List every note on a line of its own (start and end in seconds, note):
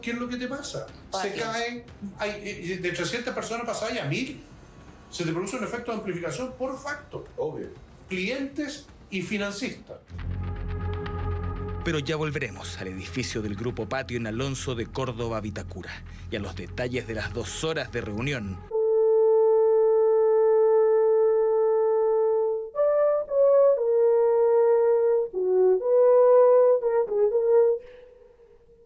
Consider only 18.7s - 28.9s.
18.70 22.74 A4
22.74 23.24 D5
23.28 23.77 C#5
23.77 25.29 A#4
25.33 25.80 F#4
25.80 26.81 B4
26.81 27.07 A#4
27.07 27.30 G#4
27.30 27.81 A#4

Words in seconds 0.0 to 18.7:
¿qué es lo que te pasa? Se caen, hay, eh, de 300 personas pasadas a 1000. Se te produce un efecto de amplificación por facto. Obvio. Clientes y financistas. Pero ya volveremos al edificio del Grupo Patio en Alonso de Córdoba, Vitacura, y a los detalles de las dos horas de reunión.